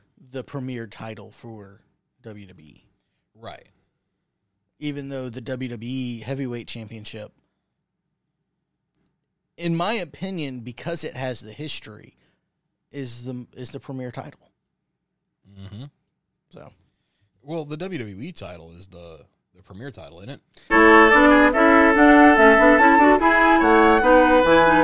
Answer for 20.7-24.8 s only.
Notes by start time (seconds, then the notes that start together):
20.70 A3 E4 A4 C#5
21.10 B3 D4 D5
21.29 G#4
21.52 C#4 E4 A4 E5
21.95 D4 F#5
22.36 A3 C#4 E5
22.58 B3 D4
22.78 C#4 E4 A5
22.98 D4 F#4
23.19 E4 G#4 G#5
23.59 A3 C#5 F#5
24.01 B3 D#4 B4
24.44 E3 E4 G#5
24.65 D#4